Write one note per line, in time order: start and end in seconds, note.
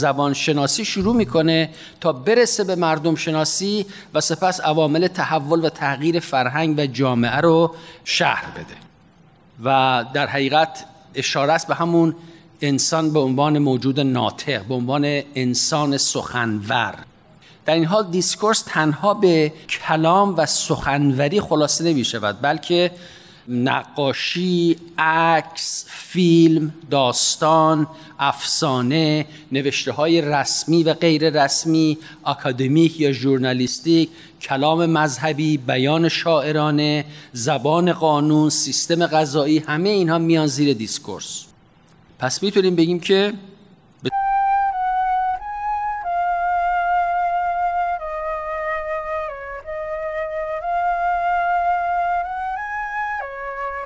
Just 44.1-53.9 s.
44.10 44.71 G5
44.71 45.36 F#5
45.39 46.03 G#5
46.03 47.98 F5
47.98 49.28 D#5
49.28 49.61 C#5
49.64 50.60 D#5
50.60 52.23 F5
52.23 52.56 F#5
52.56 53.20 G#5
53.20 53.85 C#5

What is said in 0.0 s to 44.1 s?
زبان شناسی شروع می‌کنه تا برسه به مردم شناسی و سپس عوامل تحول و تغییر فرهنگ و جامعه رو شرح بده. و در حقیقت اشاره است به همون انسان به عنوان موجود ناطق به عنوان انسان سخنور. در این حال discourse تنها به کلام و سخنوری خلاصه نمی شود بلکه نقاشی، عکس، فیلم، داستان، افسانه، نوشته های رسمی و غیر رسمی، اکادمیک یا journalistic، کلام مذهبی، بیان شاعرانه، زبان قانون، سیستم غذایی همه اینها میان زیر discourse. پس می‌تونیم بگیم که به